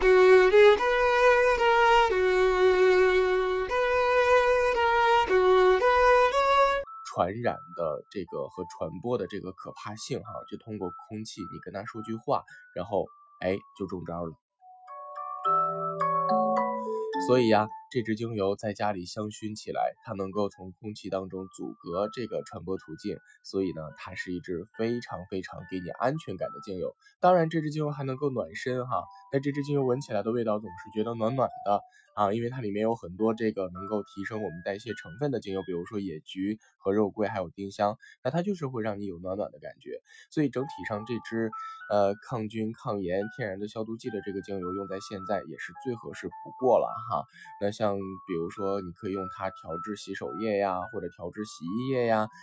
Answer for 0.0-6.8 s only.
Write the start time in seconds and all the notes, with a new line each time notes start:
0.01 F#4
0.50 G#4
0.78 B4
1.57 A#4
2.10 F#4
3.69 B4
4.74 A#4
5.29 F#4
5.80 B4
6.31 C#5